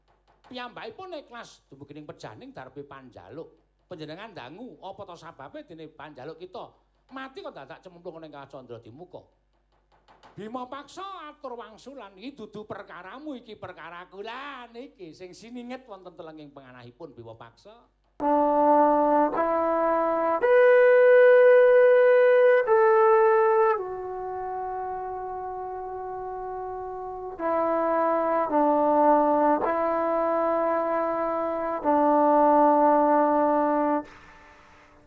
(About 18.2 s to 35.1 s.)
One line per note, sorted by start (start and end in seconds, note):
18.20 19.31 D4
19.35 20.41 E4
20.41 22.63 B4
22.66 23.77 A4
23.77 27.38 F#4
27.38 28.49 E4
28.49 29.60 D4
29.64 31.82 E4
31.82 34.04 D4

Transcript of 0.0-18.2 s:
Piyambakipun ikhlas dumugi ning pejaning darbe panjaluk. Panjenengan dangu apa to sababe dene panjaluk kita mati kok dadak cemplung ning Candra Dimuka. Bima paksa atur wangsulan iki dudu perkaramu iki perkaraku lah niki sing sininget wonten telenging panganahipun Bima paksa.